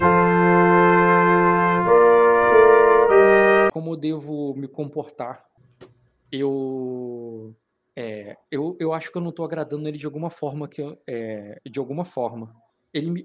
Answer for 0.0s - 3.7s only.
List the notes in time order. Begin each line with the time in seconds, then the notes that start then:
0.00 F3 F4 A4 C5
1.85 A#3 A#4 D5
2.50 A3
3.08 G3 G4 D#5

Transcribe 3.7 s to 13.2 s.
como eu devo me comportar eu, é, eu, eu acho que eu não estou agradando ele de alguma forma que eu, é, de alguma forma. Ele,